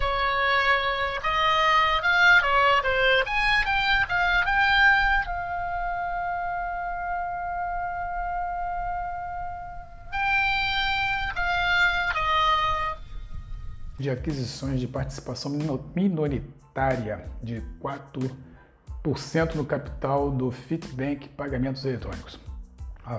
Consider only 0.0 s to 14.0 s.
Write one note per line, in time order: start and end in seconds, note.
0.00 1.20 C#5
1.23 2.02 D#5
2.02 2.41 F5
2.41 2.82 C#5
2.83 3.24 C5
3.25 3.65 G#5
3.65 4.06 G5
4.09 4.45 F5
4.45 5.26 G5
5.26 10.11 F5
10.11 11.33 G5
11.35 12.14 F5
12.14 12.95 D#5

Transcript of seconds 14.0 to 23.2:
de aquisições de participação minoritária de 4% no capital do Fitbank Pagamentos Eletrônicos. A